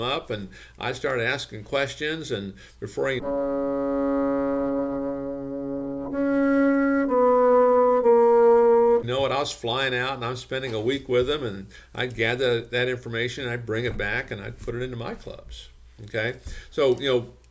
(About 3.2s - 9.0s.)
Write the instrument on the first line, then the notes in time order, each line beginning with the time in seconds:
bassoon
3.20 C#3
6.11 C#4
7.07 B3
8.02 A#3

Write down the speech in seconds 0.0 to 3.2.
up and I'd start asking questions. And before you